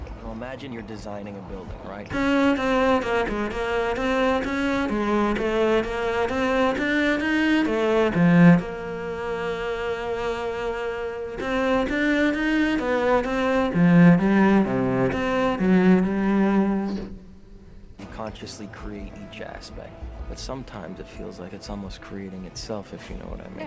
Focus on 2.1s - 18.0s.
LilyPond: \new Staff \with { instrumentName = "cello" } { \time 4/4 \tempo 4 = 129 cis'4 c'4 ais8 gis8 ais4 | c'4 cis'4 gis4 a4 | ais4 c'4 d'4 dis'4 | a4 f4 ais2~ |
ais1 | c'4 d'4 dis'4 b4 | c'4 f4 g4 c4 | c'4 fis4 g2 | }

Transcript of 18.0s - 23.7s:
You consciously create each aspect. But sometimes it feels like it's almost creating itself, if you know what I mean.